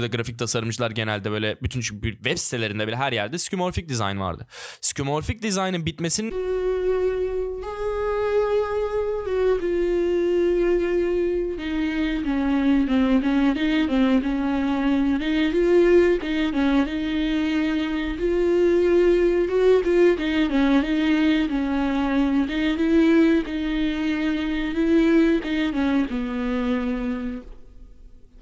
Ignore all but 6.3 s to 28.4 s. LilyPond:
\new Staff \with { instrumentName = "viola" } { \time 4/4 \tempo 4 = 91 fis'2 gis'2~ | gis'8 fis'8 f'2. | dis'4 cis'4 c'8 cis'8 dis'8 c'8 | cis'4. dis'8 f'4 dis'8 cis'8 |
dis'2 f'2 | fis'8 f'8 dis'8 cis'8 dis'4 cis'4~ | cis'8 dis'8 e'4 dis'2 | e'4 dis'8 cis'8 b2 | }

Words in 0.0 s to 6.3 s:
da grafik tasarımcılar genelde böyle bütün web sitelerinde bile her yerde skeuomorphic design vardı. Skeuomorphic design'ın bitmesinin